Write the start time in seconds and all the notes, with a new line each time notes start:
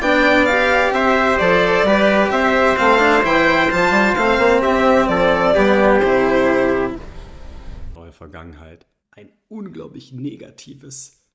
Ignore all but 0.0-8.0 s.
0.00 B3 D4 D5 G5
0.45 G4 F5
0.91 C4 C5 E5
1.37 F3 A4 D5
1.83 G3 G4 B4
2.30 C4 C5 E5
2.76 A3 C4 F5
2.98 D4
3.22 E3 E4 G5
3.70 F3 F4 A5
3.90 G3
4.14 A3 C4 F5
4.38 A#3
4.61 C4 G4 E5
5.07 F3 A4 D5
5.54 G3 B3 G4
5.98 C3 E4 C5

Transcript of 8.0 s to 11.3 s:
eurer Vergangenheit ein unglaublich negatives,